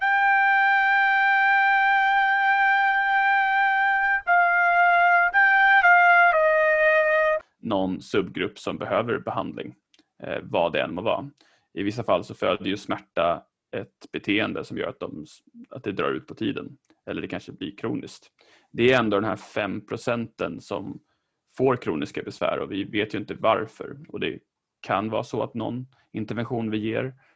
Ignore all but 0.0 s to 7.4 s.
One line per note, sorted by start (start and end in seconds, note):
0.00 4.21 G5
4.26 5.31 F5
5.33 5.82 G5
5.82 6.33 F5
6.33 7.38 D#5